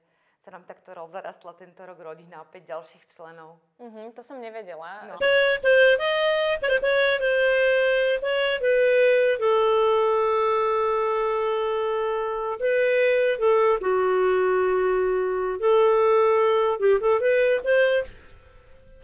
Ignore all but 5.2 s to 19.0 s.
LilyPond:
\new Staff \with { instrumentName = "clarinet" } { \time 4/4 \tempo 4 = 150 cis''4 c''4 dis''4. cis''16 c''16 | cis''4 c''2~ c''8 cis''8~ | cis''8 b'2 a'4.~ | a'1~ |
a'2~ a'8 b'4.~ | b'8 a'4 fis'2~ fis'8~ | fis'2 a'2~ | a'4 g'8 a'8 b'4 c''4 | }